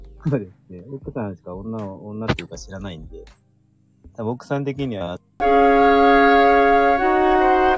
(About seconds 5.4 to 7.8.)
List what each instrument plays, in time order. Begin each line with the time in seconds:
5.40 bassoon C#4, clarinet G#4, oboe C#5, flute F5
6.97 bassoon D#4, clarinet F#4, flute F#5
7.39 oboe C5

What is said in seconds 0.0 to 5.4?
そうですね。奥さんしか女を、女っていうか知らないんで、多分奥さん的には